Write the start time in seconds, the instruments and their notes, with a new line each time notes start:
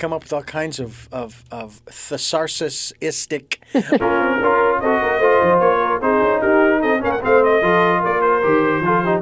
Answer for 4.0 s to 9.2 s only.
4.00 tuba A#3, trombone C#4, horn F4, trumpet A#4
4.19 tuba C4
4.40 tuba C#4, trombone F4, horn A#4
4.80 tuba C4, trombone F#4, horn A4, trumpet D#5
5.01 tuba A#3, horn A#4
5.18 tuba A3, trombone F4, horn C5
5.41 tuba F3
5.59 tuba A#3, trumpet C#5
5.82 horn A#4
6.01 tuba C4, trombone D#4, horn G#4, trumpet C5
6.21 tuba C#4
6.40 tuba D#4, horn G4, trumpet A#4
6.80 tuba C4, horn A4, trumpet D#5
6.99 tuba A#3, trombone C#4, horn A#4, trumpet F5
7.11 trumpet F#5
7.21 tuba A3, trombone C4, horn C5, trumpet F5
7.43 trumpet D#5
7.61 tuba F3, trombone F4, horn A4
7.99 tuba A#3, horn A#4, trumpet D5
8.21 trumpet C5
8.42 tuba D#3, trombone G4
8.80 tuba F3, trombone F4, horn A4
9.03 trombone D#4, horn G4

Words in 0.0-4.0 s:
come up with all kinds of of, of thesaurusistic